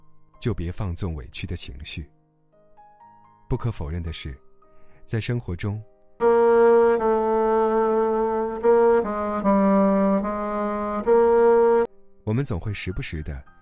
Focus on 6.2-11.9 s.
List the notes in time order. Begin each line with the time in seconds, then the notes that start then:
6.20 A#3
6.98 A3
8.61 A#3
9.03 G#3
9.42 G3
10.22 G#3
11.05 A#3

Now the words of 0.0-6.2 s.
就别放纵委屈的情绪。不可否认的是，在生活中，